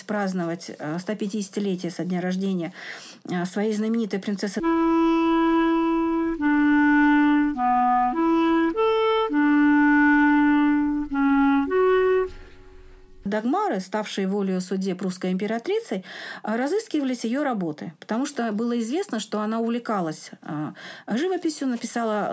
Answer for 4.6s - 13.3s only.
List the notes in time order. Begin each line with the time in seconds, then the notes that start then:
4.60 E4
6.38 D4
7.54 B3
8.13 E4
8.73 A4
9.29 D4
11.10 C#4
11.67 F#4